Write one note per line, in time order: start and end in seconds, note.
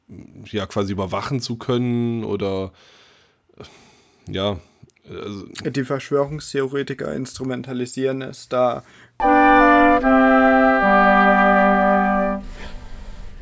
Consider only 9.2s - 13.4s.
9.20 10.01 B3
9.20 9.99 D4
9.20 10.00 D5
9.20 9.59 G5
9.59 9.99 F5
9.99 10.79 C4
9.99 10.82 C4
9.99 12.41 G4
9.99 10.80 E5
10.80 12.42 G3
10.80 12.40 B3
10.80 12.40 D5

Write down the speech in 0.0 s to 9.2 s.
ja quasi überwachen zu können oder äh, ja, also die Verschwörungstheoretiker instrumentalisieren es, da